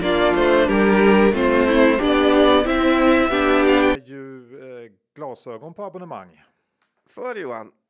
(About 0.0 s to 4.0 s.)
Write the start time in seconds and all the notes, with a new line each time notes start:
0.00 A#3 D4 F4 D5
0.35 A3 C5
0.66 G3 G4 A#4
1.31 A3 C4 F4 C5
1.67 E4
1.97 B3 D4 G4 D5
2.64 C4 E4 E5
3.29 B3 D4 G4
3.66 F5
3.80 G5